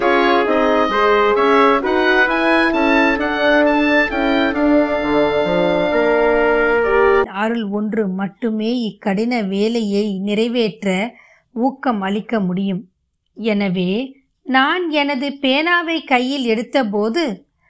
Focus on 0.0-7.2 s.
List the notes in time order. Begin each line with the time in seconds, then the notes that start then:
0.00 C#4 F4 G#4 C#5
0.45 C4 D#4 D#5
0.88 G#3 G#4 C5
1.35 C#4 C#5 E5
1.79 D#4 F#4 B4 F#5
2.26 E4 G#5
2.72 C#4 A4 A5
3.17 D4 F#5
3.65 A5
4.08 C#4 E4 G5
4.52 D4 F5
5.02 D3
5.44 F3
5.90 A#3 A#4
6.83 G4 D5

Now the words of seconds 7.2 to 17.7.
அருள் ஒன்று மட்டுமே இக்கடின வேலையை நிறைவேற்ற ஊக்கம் அளிக்க முடியும். எனவே நான் எனது பேனாவை கையில் எடுத்தபோது